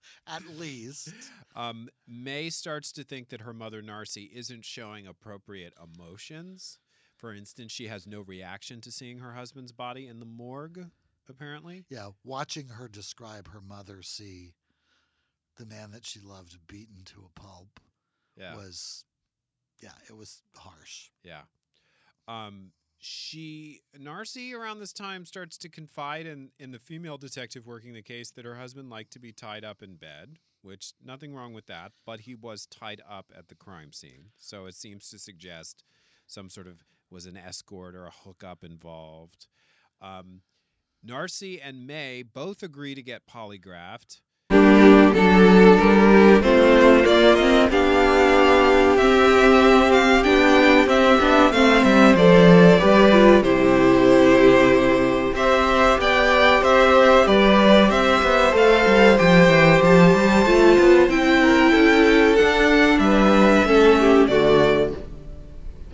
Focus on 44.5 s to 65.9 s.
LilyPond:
<<
  \new Staff \with { instrumentName = "violin" } { \time 4/4 \tempo 4 = 94 g'4 a'4 ais'4 c''4 | d''8 dis''8 f''2 e''4~ | e''8 f''8 g''4 e''4 f''8 e''8 | d''2 c''2~ |
c''4 e''4 g''4 e''4 | d''4 e''4 f''4 g''4 | a''2 g''2 | fis''4 e''2 d''4 | }
  \new Staff \with { instrumentName = "violin" } { \time 4/4 d'4 a'4. g'8 f'4~ | f'4 g'2.~ | g'2. c''4~ | c''4 b'4 g'2~ |
g'4 c''4 d''4 c''4 | b'4 c''2.~ | c''2~ c''8 ais'8 a'4~ | a'4 b'4 a'8 g'8 fis'4 | }
  \new Staff \with { instrumentName = "viola" } { \time 4/4 ais4 d'2 c'4 | ais8 c'8 d'2 c'4~ | c'4 d'4 c'8 d'8 c'4 | a'4 g'8 f'8 e'2~ |
e'4 g'2.~ | g'2 a'4 g'4~ | g'4 f'4 e'2 | d'2 cis'4 a4 | }
  \new Staff \with { instrumentName = "cello" } { \time 4/4 g4 fis4 g4 a4 | ais4 b2 c'4~ | c'4 b4 c'8 b8 a8 g8 | f4 g4 c2~ |
c4 c'4 b4 c'4 | g4 c'8 b8 a8 g8 f8 e8 | f8 g8 a8 b8 c'4 cis'4 | d'4 g4 a4 d4 | }
>>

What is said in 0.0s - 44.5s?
at least. Um, May starts to think that her mother Narcy isn't showing appropriate emotions. For instance, she has no reaction to seeing her husband's body in the morgue. Apparently, Yeah, watching her describe her mother see the man that she loved beaten to a pulp yeah, was, yeah, it was harsh. yeah. Um, she Narcy around this time starts to confide in in the female detective working the case that her husband liked to be tied up in bed, which nothing wrong with that, but he was tied up at the crime scene, so it seems to suggest some sort of was an escort or a hookup involved. Um, Narcy and May both agree to get polygraphed.